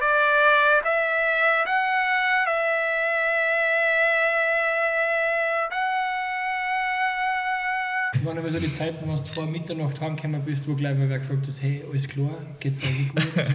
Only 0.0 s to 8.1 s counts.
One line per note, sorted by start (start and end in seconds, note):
0.00 0.81 D5
0.84 1.65 E5
1.65 2.46 F#5
2.46 5.70 E5
5.70 8.13 F#5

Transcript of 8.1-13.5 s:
Das waren aber so die Zeiten, wenn du vor Mitternacht heimgekommen bist, wo gleich mal wer gefragt hat, hey, alles klar, geht's dir eigentlich gut?